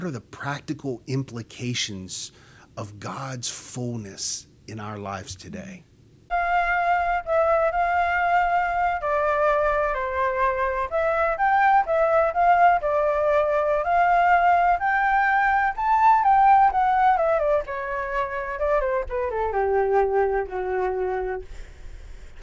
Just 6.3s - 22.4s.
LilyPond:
\new Staff \with { instrumentName = "flute" } { \time 4/4 \tempo 4 = 127 f''2 e''4 f''4~ | f''4.~ f''16 d''2 c''16~ | c''4.~ c''16 e''4 g''4 e''16~ | e''8. f''4 d''2~ d''16 |
f''2 g''2 | a''4 g''4 fis''4 e''8 d''8 | cis''2 d''8 c''8 b'8 a'8 | g'2 fis'2 | }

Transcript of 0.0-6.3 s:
are the practical implications of god's fullness in our lives today?